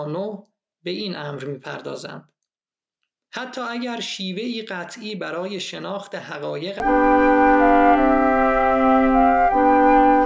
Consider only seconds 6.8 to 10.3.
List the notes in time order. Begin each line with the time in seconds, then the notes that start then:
6.80 B3 D4 G4 G5
7.59 F5
7.95 C4 E5
8.34 C4
9.12 F5
9.49 B3 D4 G5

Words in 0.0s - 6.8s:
نه به این امر می پردازند. حتی اگر شیوهی قطعی برای شناخت حقایق